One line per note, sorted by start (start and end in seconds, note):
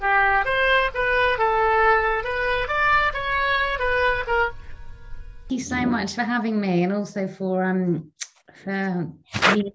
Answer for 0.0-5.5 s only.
0.00 0.45 G4
0.45 0.90 C5
0.94 1.38 B4
1.38 2.23 A4
2.23 2.68 B4
2.68 3.12 D5
3.13 3.79 C#5
3.79 4.24 B4
4.27 4.49 A#4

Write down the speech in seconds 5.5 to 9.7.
you so much for having me and also for um for leading